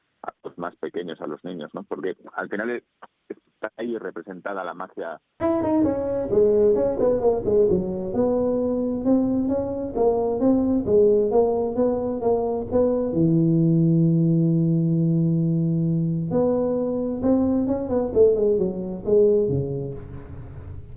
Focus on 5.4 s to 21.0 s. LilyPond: \new Staff \with { instrumentName = "tuba" } { \time 4/4 \tempo 4 = 132 e'8 dis'8 cis'4 gis4 cis'8 b8 | ais8 gis8 fis4 b2 | c'4 cis'4 ais4 c'4 | gis4 ais4 b4 ais4 |
b4 e2.~ | e1 | b2 c'4 cis'8 b8 | a8 gis8 fis4 gis4 cis4 | }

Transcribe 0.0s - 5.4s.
a los más pequeños, a los niños, ¿no? Porque al final es- está ahí representada la magia